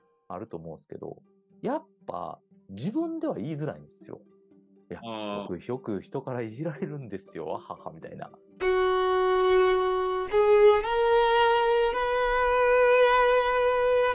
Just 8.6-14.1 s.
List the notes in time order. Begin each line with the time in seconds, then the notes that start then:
8.61 F#4
10.31 G#4
10.83 A#4
11.93 B4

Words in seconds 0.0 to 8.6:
あると思うんですけど、やっぱ自分では言いづらいんですよ。いや、僕よく人からいじられるんですよ、わははみたいな。